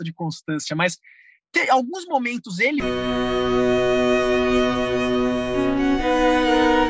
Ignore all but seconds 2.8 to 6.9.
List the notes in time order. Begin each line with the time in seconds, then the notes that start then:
2.80 B2 B3 F#4 D#5
5.54 C#4
5.78 F#5
5.98 B3 D#4 B4
6.45 A#4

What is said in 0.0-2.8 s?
de constância, mas tem alguns momentos ele